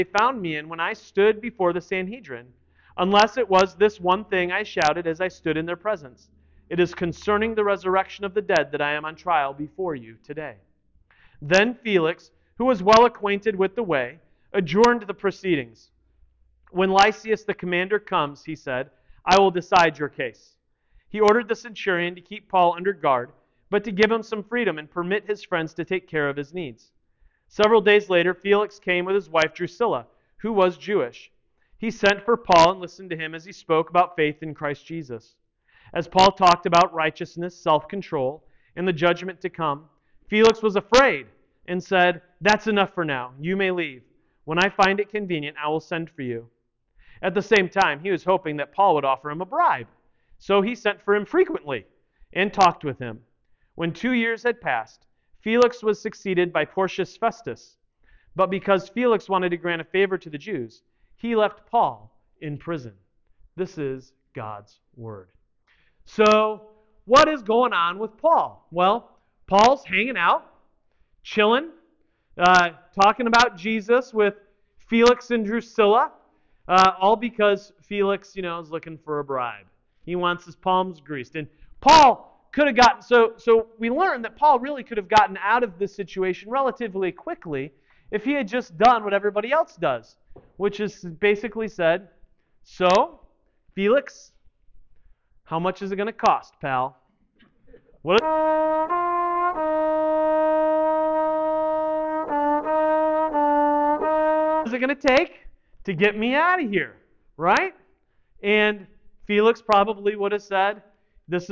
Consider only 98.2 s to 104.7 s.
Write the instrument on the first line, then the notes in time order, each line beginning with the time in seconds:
trombone
98.20 D#4
98.88 F4
99.55 D#4
102.28 D4
102.63 D#4
103.31 D4
104.01 D#4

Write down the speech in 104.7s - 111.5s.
is it going to take to get me out of here? Right? And Felix probably would have said, This